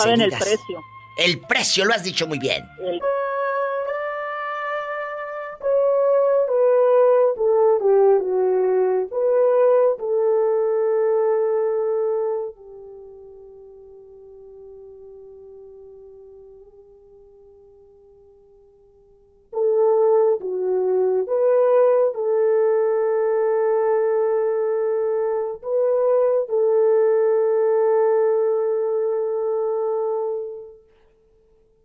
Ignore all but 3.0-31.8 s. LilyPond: \new Staff \with { instrumentName = "horn" } { \time 4/4 \tempo 4 = 69 cis''4 d''2 cis''4 | b'4 a'8 g'8 fis'4 b'4 | a'2. g'4~ | g'1~ |
g'2. a'4 | fis'4 b'4 a'2~ | a'2 b'4 a'4~ | a'1 | }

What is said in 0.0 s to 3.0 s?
saben el precio. El precio, lo has dicho muy bien. El-